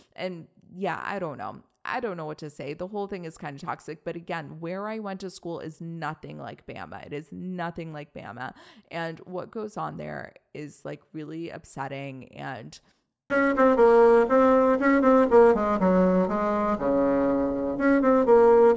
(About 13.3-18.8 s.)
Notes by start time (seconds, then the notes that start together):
13.30 C#4
13.56 C4
13.76 A#3
14.28 C4
14.79 C#4
15.01 C4
15.30 A#3
15.54 G#3
15.79 F#3
16.28 G#3
16.78 C#3
17.77 C#4
18.01 C4
18.25 A#3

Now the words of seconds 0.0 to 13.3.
And yeah, I don't know. I don't know what to say. The whole thing is kind of toxic. But again, where I went to school is nothing like Bama. It is nothing like Bama. And what goes on there is like really upsetting and